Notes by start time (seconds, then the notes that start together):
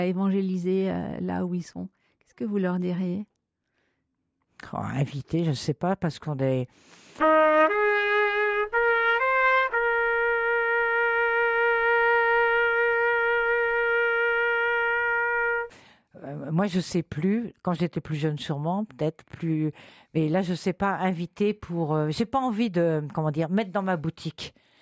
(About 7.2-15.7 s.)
7.20 D#4
7.68 G#4
8.72 A#4
9.19 C5
9.72 A#4